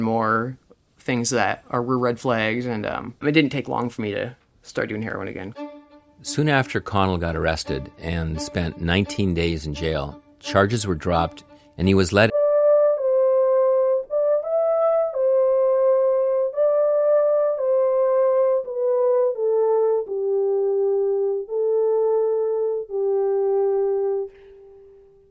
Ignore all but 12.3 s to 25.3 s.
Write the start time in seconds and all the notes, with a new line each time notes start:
12.30 D5
12.97 C5
14.09 D5
14.43 E5
15.13 C5
16.53 D5
17.58 C5
18.64 B4
19.35 A4
20.07 G4
21.48 A4
22.89 G4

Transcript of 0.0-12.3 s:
more things that are red flags, and um, it didn't take long for me to start doing heroin again. Soon after Connell got arrested and spent 19 days in jail, charges were dropped and he was let